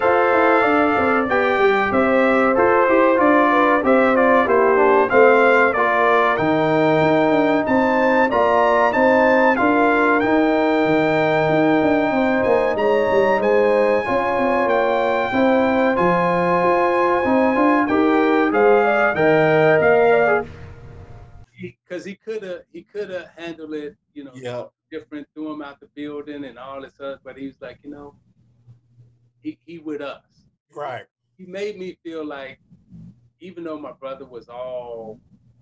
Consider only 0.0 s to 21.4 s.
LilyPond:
<<
  \new Staff \with { instrumentName = "trumpet" } { \time 4/4 \tempo 4 = 94 f''2 g''4 e''4 | c''4 d''4 e''8 d''8 c''4 | f''4 d''4 g''2 | a''4 ais''4 a''4 f''4 |
g''2.~ g''8 gis''8 | ais''4 gis''2 g''4~ | g''4 gis''2. | g''4 f''4 g''4 f''4 | }
  \new Staff \with { instrumentName = "horn" } { \time 4/4 c''4 d''2 c''4~ | c''4. b'8 c''4 g'4 | c''4 ais'2. | c''4 d''4 c''4 ais'4~ |
ais'2. c''4 | cis''4 c''4 cis''2 | c''1 | ais'4 c''8 d''8 dis''4. d''8 | }
  \new Staff \with { instrumentName = "trombone" } { \time 4/4 a'2 g'2 | a'8 g'8 f'4 g'8 f'8 e'8 d'8 | c'4 f'4 dis'2~ | dis'4 f'4 dis'4 f'4 |
dis'1~ | dis'2 f'2 | e'4 f'2 dis'8 f'8 | g'4 gis'4 ais'4.~ ais'16 gis'16 | }
  \new Staff \with { instrumentName = "tuba" } { \time 4/4 f'8 e'8 d'8 c'8 b8 g8 c'4 | f'8 e'8 d'4 c'4 ais4 | a4 ais4 dis4 dis'8 d'8 | c'4 ais4 c'4 d'4 |
dis'4 dis4 dis'8 d'8 c'8 ais8 | gis8 g8 gis4 cis'8 c'8 ais4 | c'4 f4 f'4 c'8 d'8 | dis'4 gis4 dis4 ais4 | }
>>